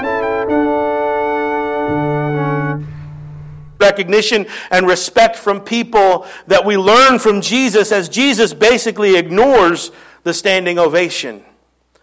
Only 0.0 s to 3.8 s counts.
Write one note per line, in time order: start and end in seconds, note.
0.00 0.46 C#4
0.00 0.47 E4
0.00 2.80 A4
0.00 0.22 A5
0.22 0.45 G5
0.47 1.85 D4
0.47 2.32 D4
0.47 2.79 F#5
1.88 2.80 D3
2.33 2.79 C#4